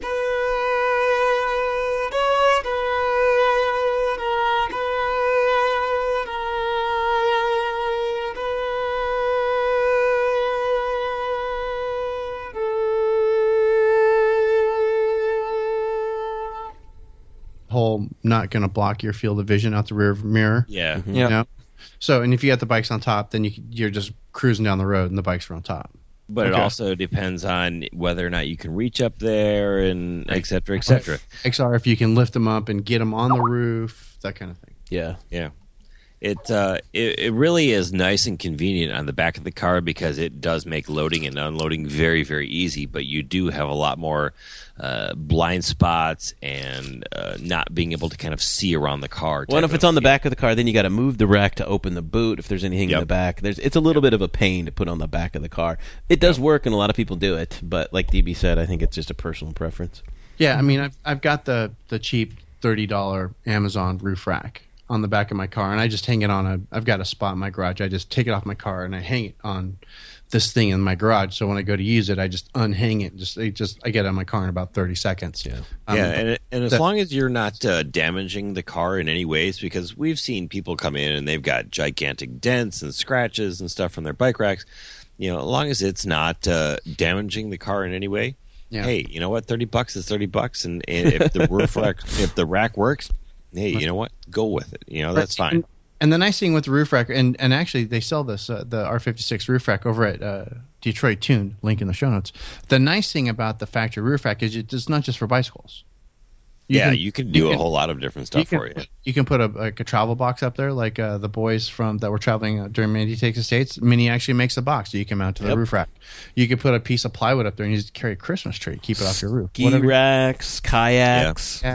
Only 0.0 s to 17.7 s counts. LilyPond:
\new Staff \with { instrumentName = "violin" } { \time 4/4 \tempo 4 = 115 b'1 | cis''4 b'2. | ais'4 b'2. | ais'1 |
b'1~ | b'1 | a'1~ | a'1 | }